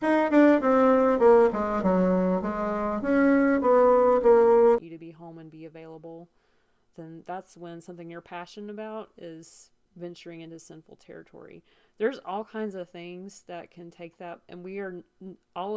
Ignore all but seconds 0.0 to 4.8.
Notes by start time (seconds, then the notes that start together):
0.02 D#4
0.30 D4
0.61 C4
1.19 A#3
1.52 G#3
1.82 F#3
2.41 G#3
3.01 C#4
3.61 B3
4.22 A#3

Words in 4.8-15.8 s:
you to be home and be available then that's when something you're passionate about is venturing into sinful territory. There's all kinds of things that can take that, and we are all